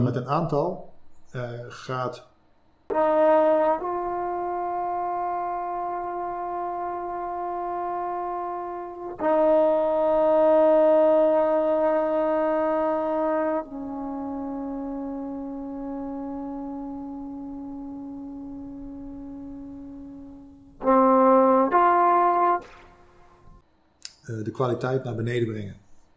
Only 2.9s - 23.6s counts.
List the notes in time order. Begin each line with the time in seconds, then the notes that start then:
2.90 D#4
3.79 F4
9.20 D#4
13.64 C#4
20.82 C4
21.71 F4